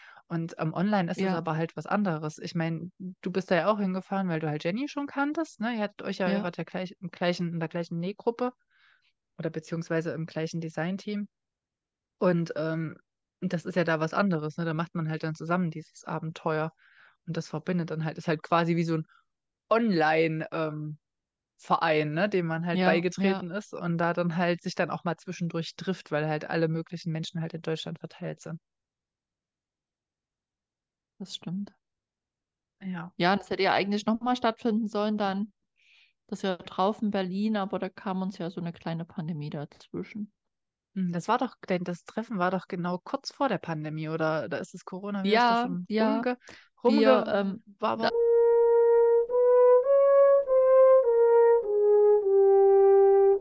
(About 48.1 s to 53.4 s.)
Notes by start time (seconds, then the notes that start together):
48.10 A#4
49.29 B4
49.83 C#5
50.46 C5
51.03 A#4
51.63 G#4
52.21 G4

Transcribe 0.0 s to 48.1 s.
Und ähm, online ist ja, aber halt was anderes. Ich meine, du bist da ja auch hingefahren, weil du halt Jenny schon kanntest, ne? Ihr hattet euch ja, ihr ja, wart ja gleich im gleichen, in der gleichen Nähgruppe oder beziehungsweise im gleichen Designteam. Und ähm, das ist ja da was anderes, ne? Da macht man halt dann zusammen dieses Abenteuer. Und das verbindet dann halt, ist halt quasi wie so ein Online, ähm, ne, dem man halt ja, ja, beigetreten ist und da dann halt sich dann auch mal zwischendurch trifft, weil halt alle möglichen Menschen halt in Deutschland verteilt sind. das stimmt. Ja. Ja, das hätte ja eigentlich nochmal stattfinden sollen dann. Das Jahr drauf in Berlin, aber da kam uns ja so eine kleine Pandemie dazwischen. Hm, Das war doch, das Treffen war doch genau kurz vor der Pandemie, oder? Da ist das Coronavirus Ja, schon ja, rumge, wir, ähm, da- rumgewabert.